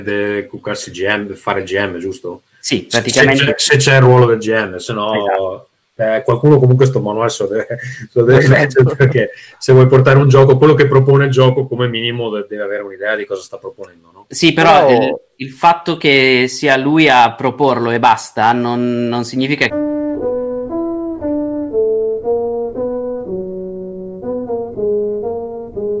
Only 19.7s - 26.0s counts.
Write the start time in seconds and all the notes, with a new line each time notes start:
19.70 D4
20.20 B3
20.69 E4
21.20 D4
21.71 A3
22.23 A#3
22.75 B3
23.26 F#3
24.22 B3
24.46 A#3
24.76 G#3
25.22 A#3
25.75 G#3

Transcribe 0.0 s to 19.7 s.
deve cuccarsi GM, fare GM, giusto? Sì, praticamente. Se, se, c'è il ruolo del GM, se no esatto. eh, qualcuno comunque sto manuale se lo deve, se lo deve esatto. leggere perché se vuoi portare un gioco, quello che propone il gioco come minimo deve avere un'idea di cosa sta proponendo. No? Sì, però oh. il, il, fatto che sia lui a proporlo e basta non, non, significa